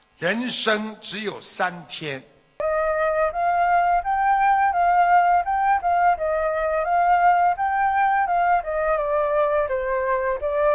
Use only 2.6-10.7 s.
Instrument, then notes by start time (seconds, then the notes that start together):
flute
2.60 D#5
3.32 F5
4.03 G5
4.72 F5
5.45 G5
5.81 F5
6.17 D#5
6.84 F5
7.57 G5
8.27 F5
8.63 D#5
8.97 D5
9.68 C5
10.41 D5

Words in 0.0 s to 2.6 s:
人生只有三天。